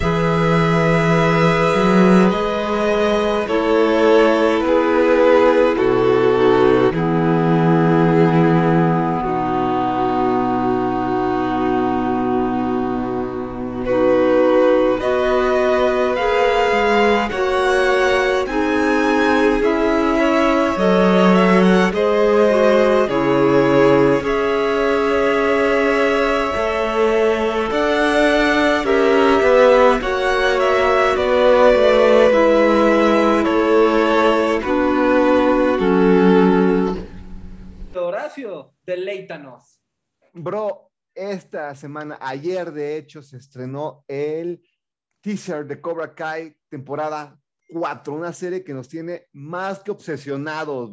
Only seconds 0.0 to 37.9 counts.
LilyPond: <<
  \new Staff \with { instrumentName = "violin" } { \time 4/4 \tempo 4 = 52 e''2 dis''4 cis''4 | b'4 a'4 gis'2 | fis'1 | b'4 dis''4 f''4 fis''4 |
gis''4 e''4 dis''8 e''16 fis''16 dis''4 | cis''4 e''2. | fis''4 e''4 fis''8 e''8 d''4 | e''4 cis''4 b'4 a'4 | }
  \new Staff \with { instrumentName = "violin" } { \time 4/4 b'2. a'4 | gis'4 fis'4 e'2 | dis'1 | fis'4 b'2 cis''4 |
gis'4. cis''4. c''4 | gis'4 cis''2. | d''4 ais'8 b'8 cis''4 b'4~ | b'4 a'4 fis'2 | }
  \new Staff \with { instrumentName = "clarinet" } { \time 4/4 gis'2. e'4~ | e'4. dis'8 b2~ | b1 | dis'4 fis'4 gis'4 fis'4 |
dis'4 e'4 a'4 gis'8 fis'8 | e'4 gis'2 a'4~ | a'4 g'4 fis'2 | e'2 d'4 cis'4 | }
  \new Staff \with { instrumentName = "cello" } { \time 4/4 e4. fis8 gis4 a4 | b4 b,4 e2 | b,1~ | b,4 b4 ais8 gis8 ais4 |
c'4 cis'4 fis4 gis4 | cis4 cis'2 a4 | d'4 cis'8 b8 ais4 b8 a8 | gis4 a4 b4 fis4 | }
>>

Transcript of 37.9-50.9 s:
Horacio, deleítanos. Bro, esta semana, ayer de hecho, se estrenó el teaser de Cobra Kai, temporada 4, una serie que nos tiene más que obsesionados,